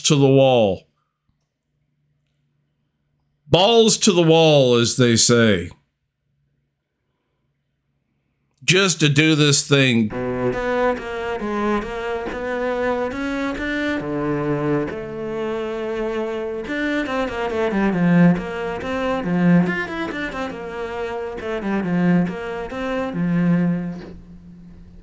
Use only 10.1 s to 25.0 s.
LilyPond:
\new Staff \with { instrumentName = "cello" } { \time 4/4 \tempo 4 = 138 b,4 b4 ais4 gis4 | ais4 b2 cis'4 | d'4 d2 a4~ | a2. d'4 |
c'8 ais8 a8 g8 f4 ais4 | c'4 f4 f'8 e'8 d'8 c'8 | ais2 a8 g8 f4 | ais4 c'4 f2 | }